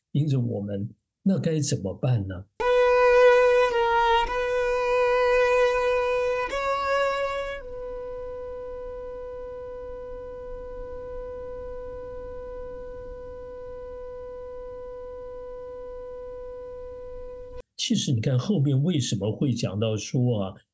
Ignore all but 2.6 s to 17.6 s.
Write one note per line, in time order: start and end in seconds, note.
2.60 3.71 B4
3.71 4.26 A#4
4.27 6.49 B4
6.49 7.61 C#5
7.61 17.61 B4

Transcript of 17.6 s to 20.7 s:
其实你看后面为什么会讲到说啊，